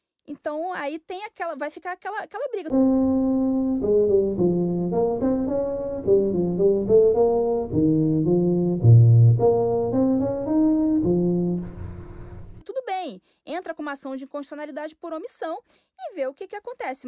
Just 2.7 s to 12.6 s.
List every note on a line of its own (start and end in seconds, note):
2.70 3.81 C4
3.82 4.08 G#3
4.08 4.36 G3
4.37 4.91 F3
4.91 5.19 A#3
5.20 5.47 C4
5.47 6.02 C#4
6.06 6.33 G3
6.33 6.57 F3
6.57 6.85 G3
6.87 7.14 A3
7.14 7.69 A#3
7.72 8.24 D#3
8.24 8.80 F3
8.82 9.37 A#2
9.39 9.92 A#3
9.92 10.19 C4
10.19 10.46 C#4
10.46 11.02 D#4
11.03 11.59 F3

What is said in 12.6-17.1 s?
Tudo bem, entra com uma ação de inconstitucionalidade por omissão e vê o que, que acontece.